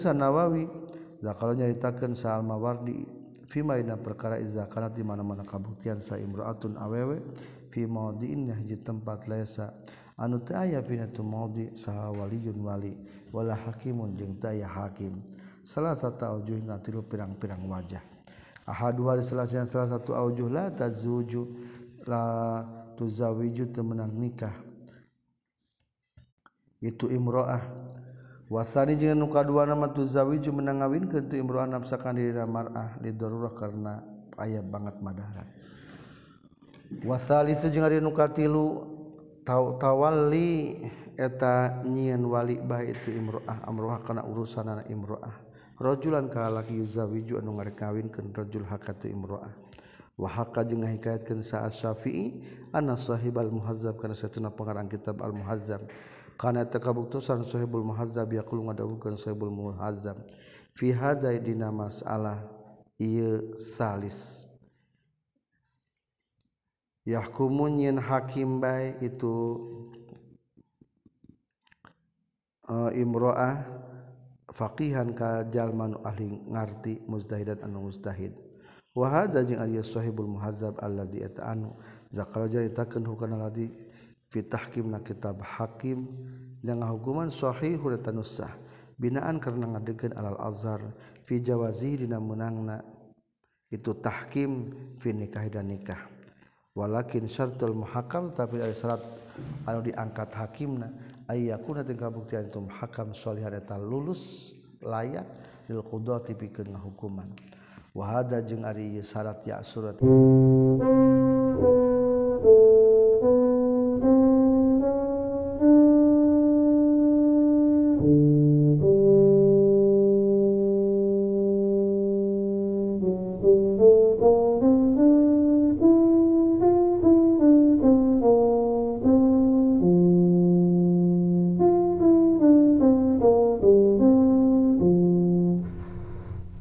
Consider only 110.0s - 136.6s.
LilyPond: \new Staff \with { instrumentName = "tuba" } { \time 4/4 \tempo 4 = 75 c4 c'4 b4 a4 | b4 c'4 cis'4 d'4~ | d'2 d4 g4~ | g1~ |
g16 fis8 g8 a8 ais8 c'8 d'4 e'16~ | e'8. f'8 e'8 d'8 c'8 ais4 c'16~ | c'8. f2~ f16 f'8 e'8 | d'8 c'8 ais8 g8 c'4 f4 | }